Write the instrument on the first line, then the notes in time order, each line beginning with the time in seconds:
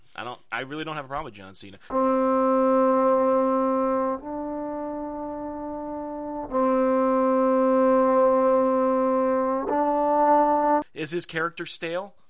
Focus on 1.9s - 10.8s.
trombone
1.90 C4
4.19 D4
6.49 C4
9.68 D4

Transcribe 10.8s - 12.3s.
Is his character stale?